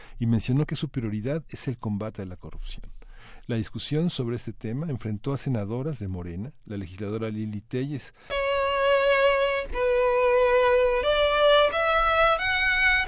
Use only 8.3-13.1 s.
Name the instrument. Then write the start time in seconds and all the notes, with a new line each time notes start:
violin
8.30 C#5
9.73 B4
11.03 D5
11.72 E5
12.38 F#5